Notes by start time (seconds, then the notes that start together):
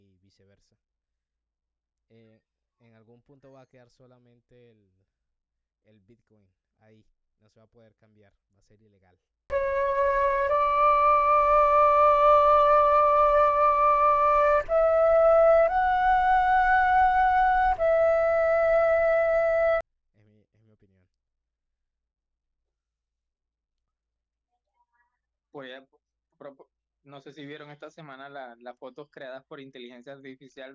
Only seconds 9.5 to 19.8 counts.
9.50 C#5
10.49 D5
14.68 E5
15.68 F#5
17.78 E5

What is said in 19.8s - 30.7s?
Es mi, es mi opinión. Pues no sé si vieron esta semana las fotos creadas por inteligencia artificial